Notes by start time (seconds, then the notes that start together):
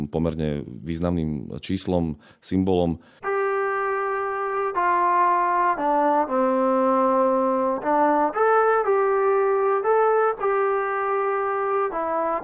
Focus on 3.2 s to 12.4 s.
3.23 G4
4.75 F4
5.77 D4
6.27 C4
7.82 D4
8.34 A4
8.85 G4
9.83 A4
10.40 G4
11.91 E4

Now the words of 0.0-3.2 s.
pomerne významným číslom, symbolom.